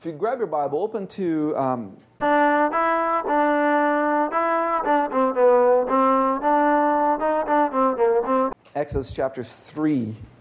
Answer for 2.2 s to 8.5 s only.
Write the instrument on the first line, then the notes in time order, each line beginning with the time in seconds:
trombone
2.20 D4
2.71 E4
3.27 D4
4.31 E4
4.84 D4
5.11 C4
5.34 B3
5.88 C4
6.41 D4
7.19 D#4
7.46 D4
7.71 C4
7.96 A#3
8.25 C4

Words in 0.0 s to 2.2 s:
you grab your Bible, open to um,